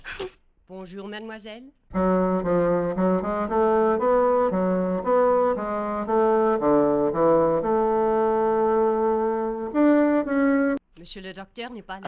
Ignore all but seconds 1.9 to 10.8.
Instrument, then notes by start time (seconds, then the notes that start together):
bassoon
1.94 F#3
2.43 F3
2.96 F#3
3.22 G#3
3.48 A3
3.98 B3
4.50 F#3
5.03 B3
5.55 G#3
6.06 A3
6.59 D3
7.12 E3
7.61 A3
9.73 D4
10.25 C#4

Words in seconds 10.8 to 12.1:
Monsieur le docteur n'est pas là.